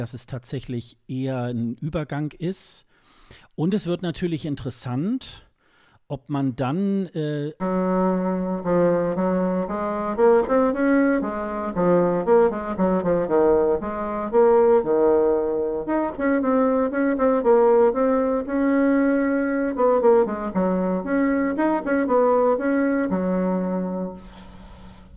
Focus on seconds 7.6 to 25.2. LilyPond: \new Staff \with { instrumentName = "bassoon" } { \time 4/4 \tempo 4 = 116 fis2 f4 fis4 | gis4 ais8 c'8 cis'4 gis4 | f4 ais8 gis8 fis8 f8 dis4 | gis4 ais4 dis2 |
dis'8 cis'8 c'4 cis'8 c'8 ais4 | c'4 cis'2~ cis'8 b8 | ais8 gis8 fis4 cis'4 dis'8 cis'8 | b4 cis'4 fis2 | }